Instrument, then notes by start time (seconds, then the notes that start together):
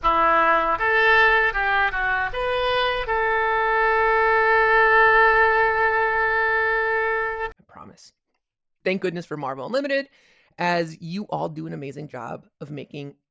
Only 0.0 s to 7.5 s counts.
oboe
0.02 E4
0.79 A4
1.53 G4
1.91 F#4
2.33 B4
3.07 A4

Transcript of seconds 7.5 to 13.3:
I promise. Thank goodness for Marvel Unlimited as you all do an amazing job of making